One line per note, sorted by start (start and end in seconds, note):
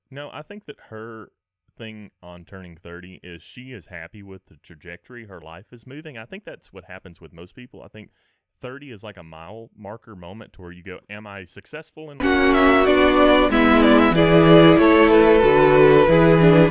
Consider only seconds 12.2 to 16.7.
12.20 12.86 A#3
12.20 12.85 C#4
12.20 13.50 F#4
12.20 12.53 F#5
12.53 12.85 E5
12.85 13.49 B3
12.85 13.50 D4
12.85 13.50 D5
13.49 14.11 G#3
13.49 14.14 B3
13.49 14.15 E4
13.49 13.82 E5
13.82 13.98 D5
13.98 14.14 E5
14.11 14.75 E3
14.11 15.40 E4
14.11 14.79 G#4
14.11 14.78 D5
14.78 15.42 A3
14.78 16.08 A4
14.78 15.10 C#5
15.10 16.71 B4
15.40 16.07 D3
15.40 16.05 F#4
16.07 16.71 E3
16.07 16.39 E4
16.07 16.71 G#4
16.40 16.71 D4